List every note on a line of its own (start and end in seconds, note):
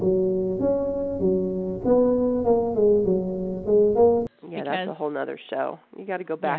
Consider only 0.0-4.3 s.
0.00 0.59 F#3
0.59 1.19 C#4
1.19 1.81 F#3
1.84 2.44 B3
2.44 2.75 A#3
2.75 3.04 G#3
3.04 3.65 F#3
3.65 3.95 G#3
3.95 4.26 A#3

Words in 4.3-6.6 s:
because, that's a whole nother show. You got to go back